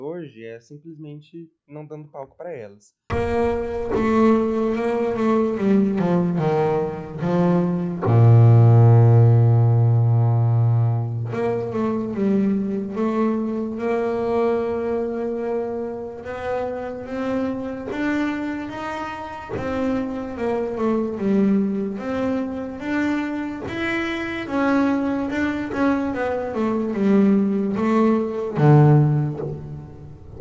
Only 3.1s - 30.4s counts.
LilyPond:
\new Staff \with { instrumentName = "double bass" } { \time 4/4 \tempo 4 = 73 ais4 a4 ais8 a8 g8 f8 | dis4 f4 ais,2~ | ais,2 ais8 a8 g4 | a4 ais2. |
b4 c'4 d'4 dis'4 | c'4 ais8 a8 g4 c'4 | d'4 e'4 cis'4 d'8 cis'8 | b8 a8 g4 a4 d4 | }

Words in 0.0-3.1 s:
hoje é simplesmente não dando palco para elas.